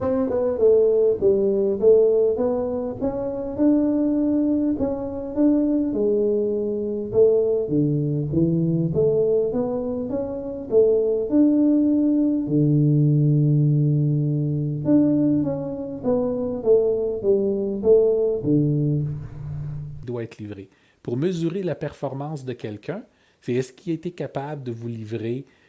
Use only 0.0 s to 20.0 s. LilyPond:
\new Staff \with { instrumentName = "tuba" } { \time 4/4 \tempo 4 = 101 c'8 b8 a4 g4 a4 | b4 cis'4 d'2 | cis'4 d'4 gis2 | a4 d4 e4 a4 |
b4 cis'4 a4 d'4~ | d'4 d2.~ | d4 d'4 cis'4 b4 | a4 g4 a4 d4 | }